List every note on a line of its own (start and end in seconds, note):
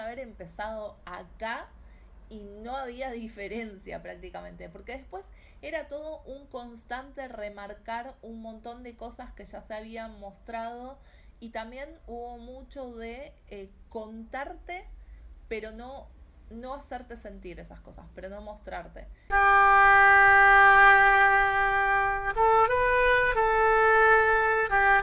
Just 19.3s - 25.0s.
19.30 22.33 G4
22.36 22.68 A4
22.68 23.35 B4
23.35 24.69 A4
24.69 25.02 G4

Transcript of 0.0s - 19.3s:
haber empezado acá y no había diferencia prácticamente, porque después era todo un constante remarcar un montón de cosas que ya se habían mostrado y también hubo mucho de eh, contarte, pero no, no hacerte sentir esas cosas, pero no mostrarte.